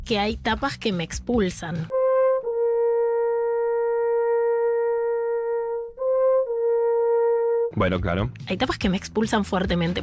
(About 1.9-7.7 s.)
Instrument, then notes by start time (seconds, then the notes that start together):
horn
1.90 C5
2.43 A#4
5.97 C5
6.46 A#4